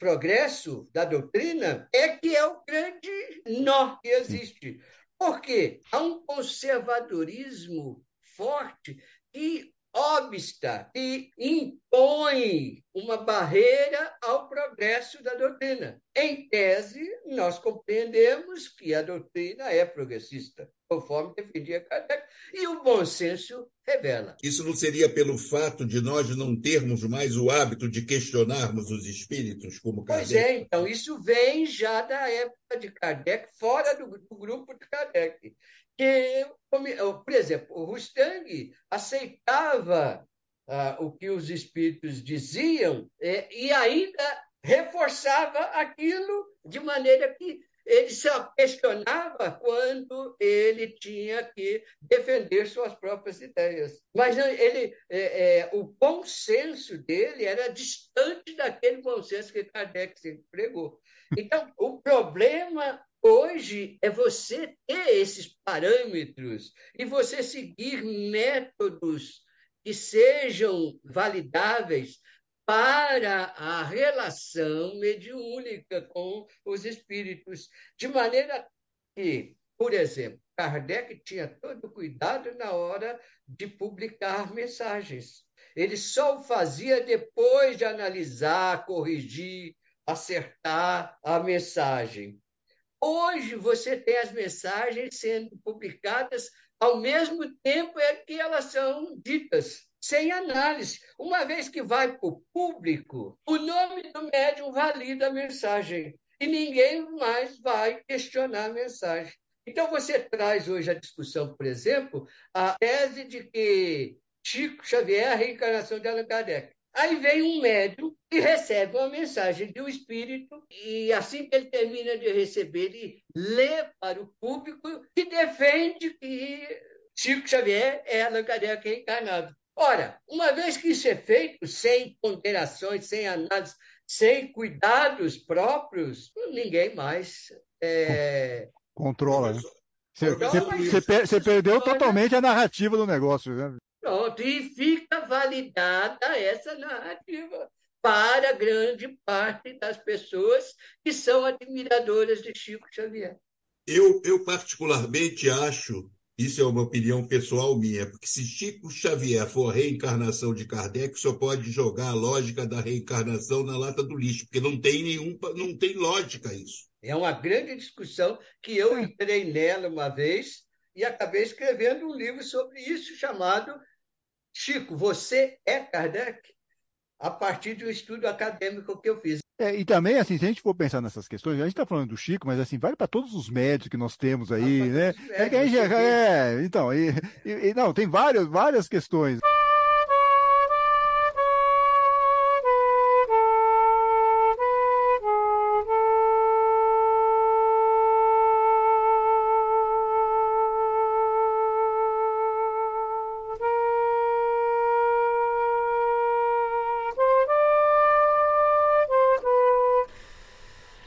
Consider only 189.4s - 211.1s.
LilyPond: \new Staff \with { instrumentName = "saxophone" } { \time 4/4 \tempo 4 = 93 d''4 cis''4 d''4 cis''4~ | cis''4 b'4 a'2 | b'4 gis'4 a'2~ | a'1~ |
a'1~ | a'2 ais'2~ | ais'2.~ ais'8 c''8 | d''2~ d''8 c''8 b'4 | }